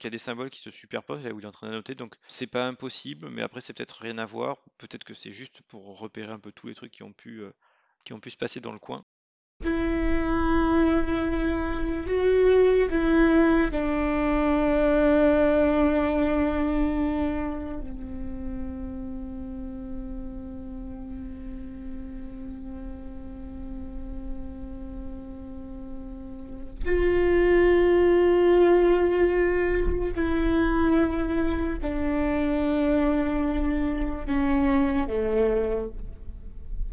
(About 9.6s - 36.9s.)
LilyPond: \new Staff \with { instrumentName = "viola" } { \time 4/4 \tempo 4 = 73 e'2. fis'4 | e'4 d'2.~ | d'2 c'2~ | c'1~ |
c'1~ | c'4 f'2.~ | f'4 e'2 d'4~ | d'2 cis'4 a4 | }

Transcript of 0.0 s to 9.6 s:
Il y a des symboles qui se superposent là où il est en train de noter. Donc, c'est pas impossible, mais après, c'est peut-être rien à voir. Peut-être que c'est juste pour repérer un peu tous les trucs qui ont pu, euh, qui ont pu se passer dans le coin.